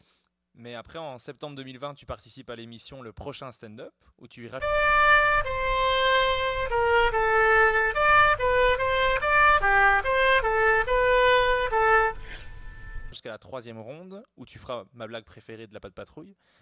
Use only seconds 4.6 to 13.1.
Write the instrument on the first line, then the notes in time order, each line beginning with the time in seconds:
oboe
4.60 D5
5.44 C5
6.69 A#4
7.12 A4
7.94 D5
8.38 B4
8.78 C5
9.21 D5
9.60 G4
10.04 C5
10.42 A4
10.87 B4
11.71 A4